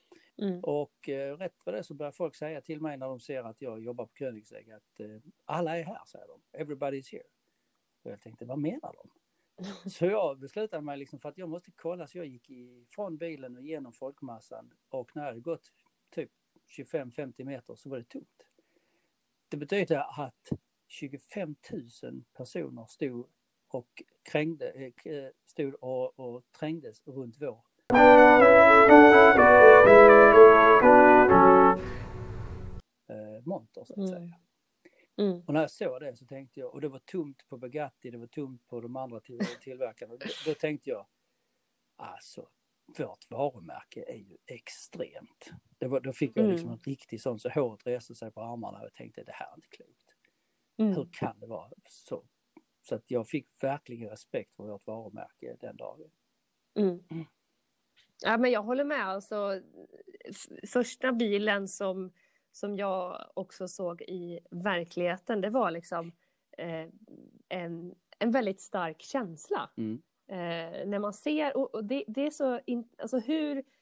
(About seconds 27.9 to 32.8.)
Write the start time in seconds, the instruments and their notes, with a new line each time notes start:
27.90 tuba B3, horn B4, trumpet G5
27.96 trombone D4
28.17 trumpet F#5
28.38 tuba C#4, trombone E4, trumpet E5
28.66 horn A4
28.87 trombone D4, tuba D4, trumpet F#5
29.11 tuba C#4, trombone E4
29.35 tuba B3, trombone F#4, horn B4, trumpet D5
29.59 tuba A3
29.85 tuba G#3, trombone E4, trumpet E5
30.08 trumpet D5
30.32 tuba A3, horn A4, trumpet C#5
30.81 tuba B3, trombone D4, horn F#4, trumpet B4
31.27 tuba F#3, trombone C#4, trumpet A4